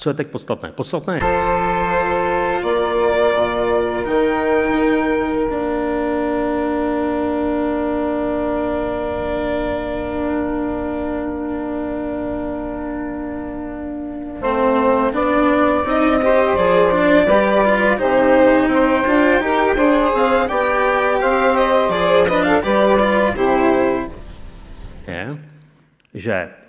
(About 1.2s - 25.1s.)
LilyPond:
<<
  \new Staff \with { instrumentName = "violin" } { \time 4/4 \tempo 4 = 84 c''2 d''2 | g''2 f''2~ | f''1~ | f''1~ |
f''1~ | f''8 dis''4 d''2 c''8~ | c''8 g''2 f''8 g''4 | f''8 dis''8 d''8 dis''16 f''16 d''4 c''4 | }
  \new Staff \with { instrumentName = "saxophone" } { \time 4/4 a'2 ais'2~ | ais'1~ | ais'1~ | ais'1~ |
ais'2~ ais'8 c''4 d''8~ | d''4 c''4. b'4 g'8~ | g'8 c''4 ais'8 c''4 d''4 | c''4. b'16 a'16 b'4 g'4 | }
  \new Staff \with { instrumentName = "cello" } { \time 4/4 f'1 | dis'2 d'2~ | d'1~ | d'1~ |
d'2~ d'8 c'4 d'8~ | d'8 dis'8 g'8 gis'8 d'8 g'8 f'8 dis'8~ | dis'4 f'8 g'8 gis'4 g'4~ | g'4 gis'8 d'8 g'8 f'8 e'4 | }
  \new Staff \with { instrumentName = "bassoon" } { \time 4/4 f2 ais4 ais,4 | dis2 ais2~ | ais1~ | ais1~ |
ais2~ ais8 a4 b8~ | b8 c'4 f4 g4 c8~ | c8 c'8 d'8 dis'8 d'8 c'8 b4 | c'4 f4 g4 c4 | }
>>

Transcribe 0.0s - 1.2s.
co je teď podstatné? Podstatné